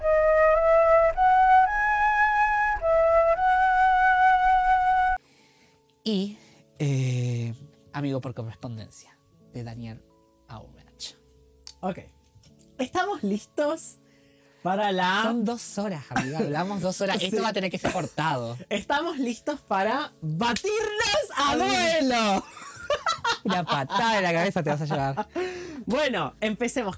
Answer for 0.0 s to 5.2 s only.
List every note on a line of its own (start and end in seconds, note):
0.00 0.55 D#5
0.55 1.11 E5
1.15 1.66 F#5
1.66 2.78 G#5
2.81 3.35 E5
3.35 5.17 F#5